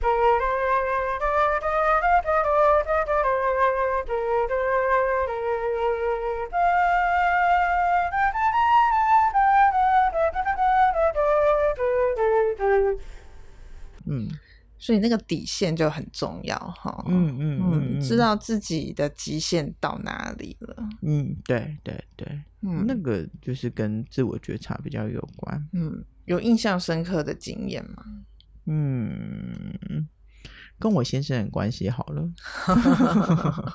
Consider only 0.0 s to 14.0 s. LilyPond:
\new Staff \with { instrumentName = "flute" } { \time 4/4 \tempo 4 = 148 ais'4 c''2 d''4 | dis''4 f''8 dis''8 d''4 dis''8 d''8 | c''2 ais'4 c''4~ | c''4 ais'2. |
f''1 | g''8 a''8 ais''4 a''4 g''4 | fis''4 e''8 fis''16 g''16 fis''4 e''8 d''8~ | d''4 b'4 a'4 g'4 | }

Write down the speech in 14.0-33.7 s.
嗯。所以那个底线就很重要哈，嗯嗯嗯，知道自己的极限到哪里了，嗯，对对对，嗯，那个就是跟自我觉察比较有关，嗯，有印象深刻的经验吗？嗯，跟我先生的关系好了，